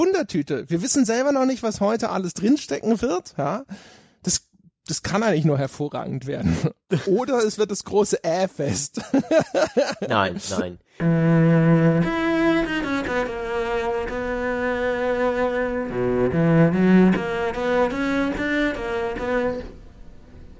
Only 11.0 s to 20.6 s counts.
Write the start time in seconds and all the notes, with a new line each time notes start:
11.00 E3
12.04 E4
12.65 D#4
12.83 C#4
13.07 B3
13.26 A#3
14.08 B3
15.90 B2
16.32 E3
16.72 F#3
17.16 A#3
17.55 B3
17.91 C#4
18.37 D4
18.75 A#3
19.18 B3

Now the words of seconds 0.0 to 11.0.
Wundertüte. Wir wissen selber noch nicht, was heute alles drinstecken wird, ja, das, das kann eigentlich nur hervorragend werden. Oder es wird das große Äh-Fest. nein, nein.